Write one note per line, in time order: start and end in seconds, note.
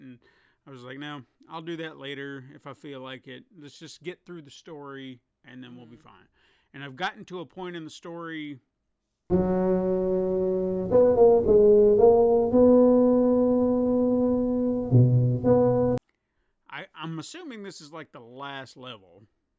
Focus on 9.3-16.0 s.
9.30 10.90 F#3
10.91 11.16 B3
11.16 11.42 A#3
11.46 11.98 G#3
11.98 12.51 A#3
12.51 14.91 B3
14.91 15.43 B2
15.43 15.97 B3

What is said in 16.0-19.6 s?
I, I'm assuming this is like the last level,